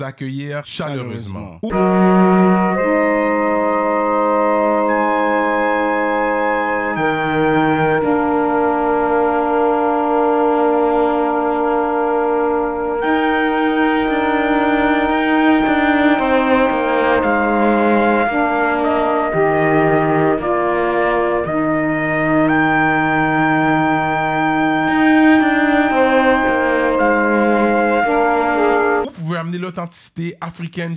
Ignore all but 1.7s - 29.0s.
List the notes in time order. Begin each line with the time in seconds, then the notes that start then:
1.70 F#3 F#4 A#4 D#5
2.74 G#3 D#4 C5
4.87 G#5
6.95 D#3 A#4 G5
7.98 A#3 D4 F5
12.99 D#4 G5
14.08 D4
15.09 D#4
15.66 D4
16.18 C4 C5
16.69 A#3
17.22 G#3 F5
18.26 A#3 D4 A#4
18.83 D#5
19.31 D#3 G4
20.38 A#3 F4 D5
21.45 D#3 D#4 D#5
22.48 G5
24.88 D#4
25.40 D4
25.90 C4 C5
26.47 A#3
26.97 G#3 F5
28.02 A#3 D4 A#4
28.53 G#4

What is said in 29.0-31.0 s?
vous pouvez amener l'authenticité africaine